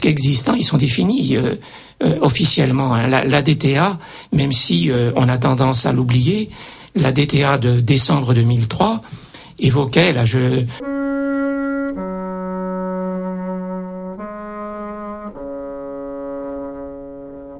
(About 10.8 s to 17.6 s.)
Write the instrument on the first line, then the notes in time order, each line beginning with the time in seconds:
bassoon
10.80 C#4
11.95 F#3
14.17 G#3
15.33 C#3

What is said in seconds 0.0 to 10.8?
existants, ils sont définis euh, euh, officiellement. Hein. La, DTA, même si euh, on a tendance à l'oublier, la DTA de décembre 2003 évoquait, là je,